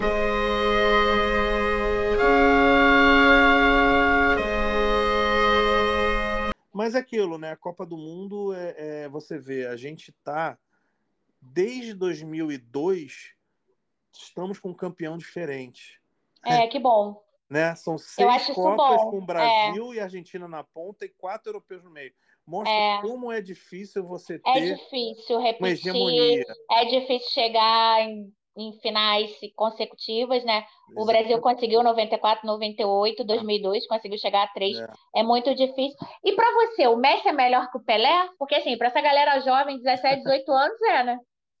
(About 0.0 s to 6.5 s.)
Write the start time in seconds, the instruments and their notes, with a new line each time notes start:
0.00 bassoon G#3, viola G#4 C5, oboe D#5
2.18 bassoon C#4, viola C#5, oboe F5
4.36 bassoon G#3, viola C5, oboe D#5